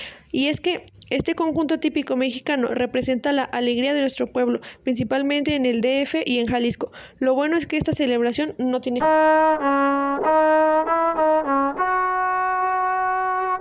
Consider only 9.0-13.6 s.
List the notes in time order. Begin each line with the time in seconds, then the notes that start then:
9.00 D#4
9.60 C#4
10.24 D#4
10.85 E4
11.16 D#4
11.44 C#4
11.77 F#4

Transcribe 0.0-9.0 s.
Y es que este conjunto típico mexicano representa la alegría de nuestro pueblo, principalmente en el DF y en Jalisco. Lo bueno es que esta celebración no tiene